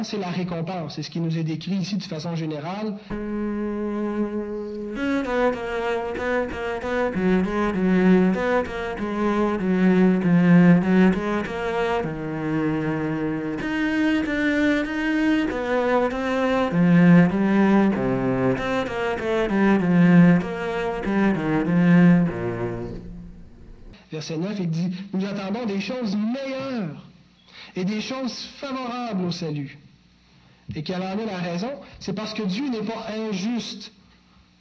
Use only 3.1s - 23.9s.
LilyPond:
\new Staff \with { instrumentName = "cello" } { \time 4/4 \tempo 4 = 97 gis2. cis'8 b8 | ais4 b8 ais8 b8 fis8 gis8 fis8~ | fis8 b8 ais8 gis4 fis4 f8~ | f8 fis8 gis8 ais4 dis4.~ |
dis4 dis'4 d'4 dis'4 | b4 c'4 f4 g4 | c4 c'8 ais8 a8 g8 f4 | ais4 g8 dis8 f4 ais,4 | }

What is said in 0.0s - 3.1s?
C'est la récompense. C'est ce qui nous est décrit ici de façon générale.